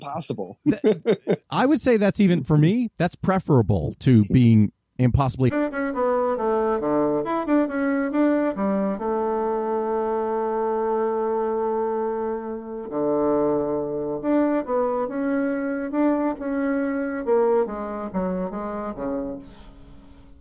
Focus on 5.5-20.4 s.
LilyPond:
\new Staff \with { instrumentName = "bassoon" } { \time 4/4 \tempo 4 = 138 d'8 cis'8 b4 a4 d4 | e'8 d'8 cis'4 d'4 g4 | a1~ | a1~ |
a4 d2. | d'4 b4 cis'2 | d'4 cis'2 ais4 | gis4 fis4 gis4 cis4 | }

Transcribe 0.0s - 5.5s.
possible? I would say that's even for me. That's preferable to being impossibly